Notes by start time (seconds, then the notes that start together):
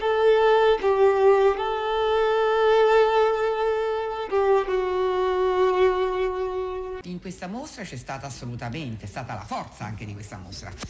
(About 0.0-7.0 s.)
0.00 A4
0.81 G4
1.56 A4
4.29 G4
4.68 F#4